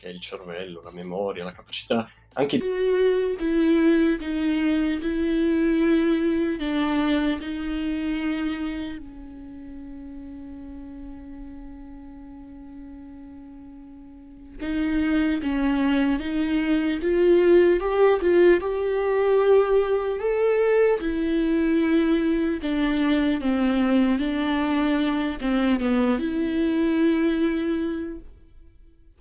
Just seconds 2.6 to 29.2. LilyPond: \new Staff \with { instrumentName = "viola" } { \time 4/4 \tempo 4 = 75 fis'4 e'4 dis'4 e'4~ | e'4 d'4 dis'2 | cis'1~ | cis'2. dis'4 |
cis'4 dis'4 f'4 g'8 f'8 | g'2 a'4 e'4~ | e'4 d'4 c'4 d'4~ | d'8 c'8 b8 e'2~ e'8 | }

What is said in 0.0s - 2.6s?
che è il cervello, la memoria, la capacità anche